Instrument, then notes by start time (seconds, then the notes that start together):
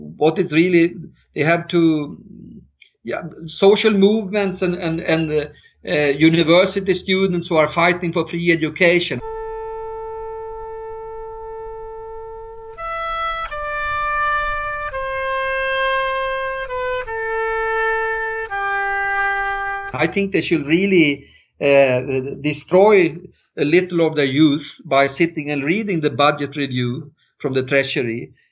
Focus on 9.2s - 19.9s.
oboe
9.20 A4
12.76 E5
13.50 D5
14.91 C5
16.68 B4
17.06 A4
18.49 G4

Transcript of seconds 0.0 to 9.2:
what it's really, they have to, yeah, social movements and, and, and uh, uh university students who are fighting for free education.